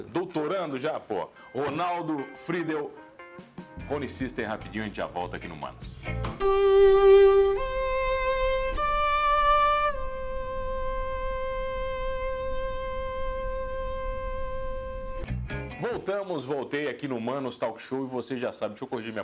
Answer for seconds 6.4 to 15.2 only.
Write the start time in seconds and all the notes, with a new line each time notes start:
6.40 G4
7.56 C5
8.76 D5
9.93 C5